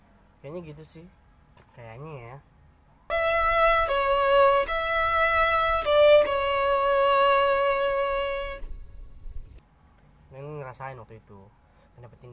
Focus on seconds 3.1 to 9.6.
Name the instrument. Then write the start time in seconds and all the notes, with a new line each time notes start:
violin
3.10 E5
3.88 C#5
4.67 E5
5.84 D5
6.25 C#5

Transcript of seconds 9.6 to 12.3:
Neng ngerasain waktu itu. Pengen dapetin